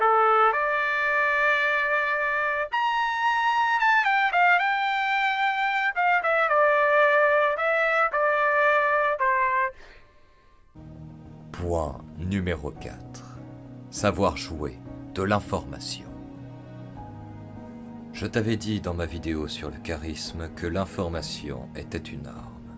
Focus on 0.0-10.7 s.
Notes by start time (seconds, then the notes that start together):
0.00 A4
0.52 D5
2.71 A#5
3.79 A5
4.04 G5
4.32 F5
4.59 G5
5.95 F5
6.23 E5
6.48 D5
7.57 E5
8.12 D5
9.19 C5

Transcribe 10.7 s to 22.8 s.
Point numéro 4 savoir jouer de l'information. Je t'avais dit dans ma vidéo sur le charisme que l'information était une arme.